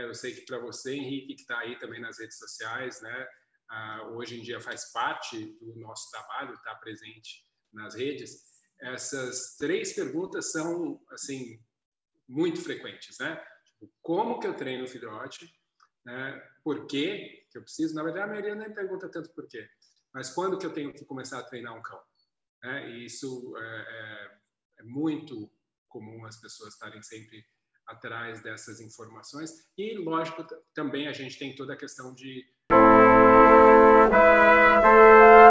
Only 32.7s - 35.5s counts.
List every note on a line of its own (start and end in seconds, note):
32.70 33.42 A2
32.70 34.09 C4
32.70 34.09 E4
32.70 34.10 A4
33.43 34.11 A3
34.11 34.81 G#3
34.11 34.82 E4
34.11 34.81 B4
34.11 35.16 E5
34.82 35.50 A3
34.82 35.50 A4
34.82 35.50 C5
35.19 35.50 F5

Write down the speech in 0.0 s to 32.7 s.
Eu sei que para você, Henrique, que está aí também nas redes sociais, né? Uh, hoje em dia faz parte do nosso trabalho, está presente nas redes. Essas três perguntas são, assim, muito frequentes, né? Tipo, como que eu treino o filhote? Né? Por quê que eu preciso? Na verdade, a maioria nem pergunta tanto por quê, mas quando que eu tenho que começar a treinar um cão? Né? E isso é, é, é muito comum as pessoas estarem sempre atrás dessas informações. E, lógico, também a gente tem toda a questão de